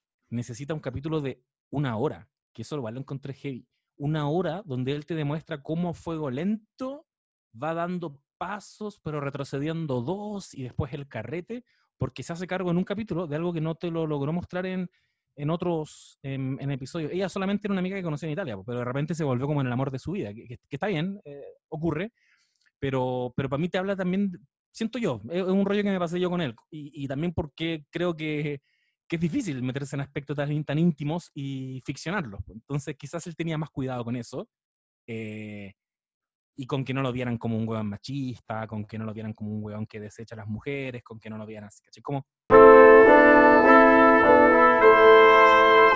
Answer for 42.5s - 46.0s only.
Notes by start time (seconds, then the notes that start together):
42.50 A3 C4 E4 A4
43.05 B3 D4
43.64 C4 E4
44.22 B3 D4
44.51 E4
44.80 A3 A4 C5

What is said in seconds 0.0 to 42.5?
necesita un capítulo de una hora, que eso lo encontré heavy. Una hora donde él te demuestra cómo fuego lento va dando pasos, pero retrocediendo dos y después el carrete, porque se hace cargo en un capítulo de algo que no te lo logró mostrar en, en otros en, episodios. Ella solamente era una amiga que conocía en Italia, pero de repente se volvió como en el amor de su vida, que, está bien, eh, ocurre, pero, pero para mí te habla también, siento yo, es un rollo que me pasé yo con él, y, también porque creo que, que, es difícil meterse en aspectos tan, tan íntimos y ficcionarlos. Entonces quizás él tenía más cuidado con eso. Eh, y con que no lo vieran como un hueón machista, con que no lo vieran como un hueón que desecha a las mujeres, con que no lo vieran así, ¿cachai? Como,